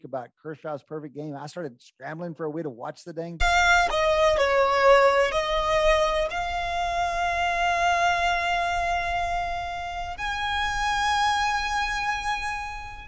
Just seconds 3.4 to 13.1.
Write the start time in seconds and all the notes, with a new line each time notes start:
3.40 F5
3.90 D#5
4.37 C#5
5.31 D#5
6.30 F5
10.17 G#5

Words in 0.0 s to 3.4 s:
about Kershaw's perfect game. I started scrambling for a way to watch the dang